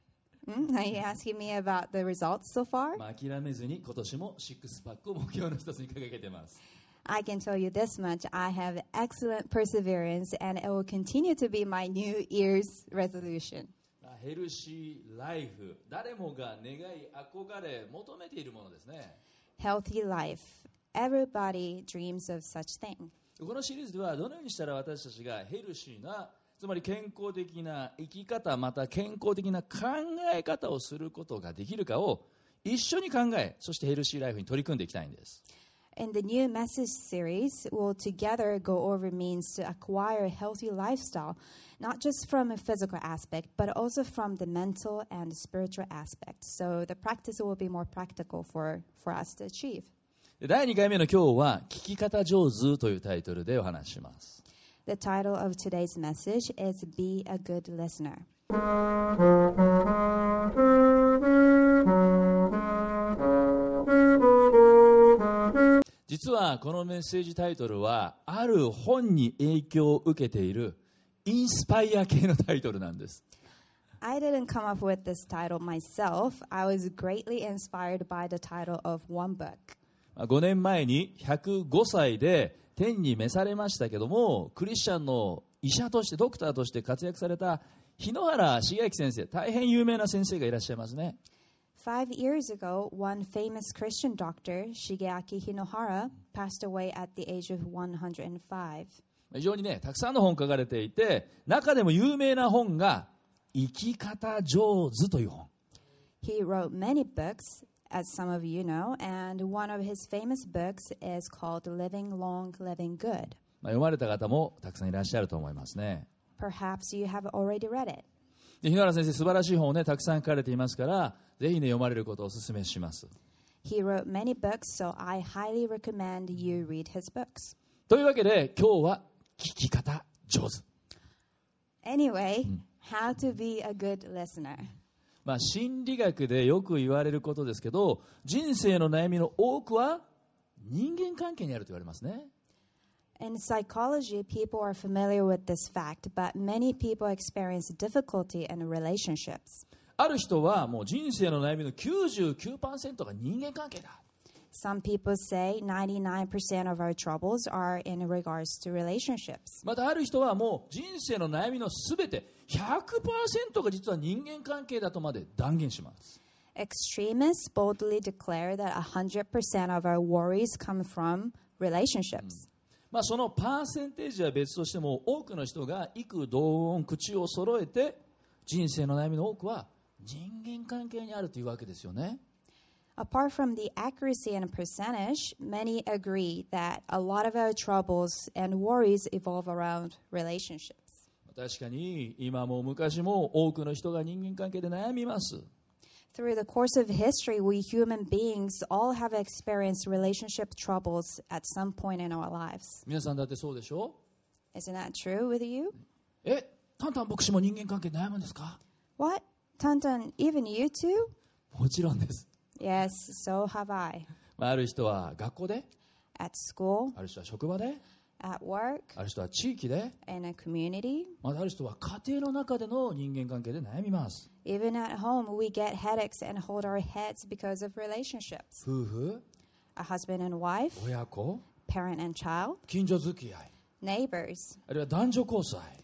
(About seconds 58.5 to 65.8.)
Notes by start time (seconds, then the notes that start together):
58.50 G#3
59.17 F3
59.56 F#3
59.84 G#3
60.55 C4
61.20 C#4
61.85 F#3
62.50 G#3
63.17 C#3
63.85 C#4
64.19 B3
64.51 A#3
65.17 G#3
65.53 C#4